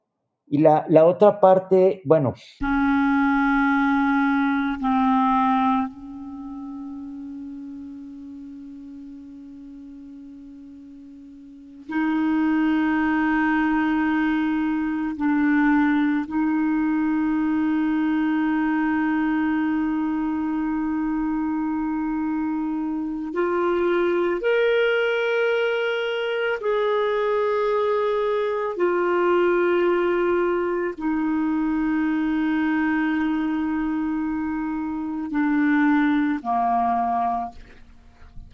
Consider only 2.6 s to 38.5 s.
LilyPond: \new Staff \with { instrumentName = "clarinet" } { \time 4/4 \tempo 4 = 55 cis'2 c'4 cis'4~ | cis'1~ | cis'8 dis'2. d'8~ | d'8 dis'2.~ dis'8~ |
dis'2. f'4 | ais'2 gis'2 | f'2 dis'2~ | dis'2 d'4 ais4 | }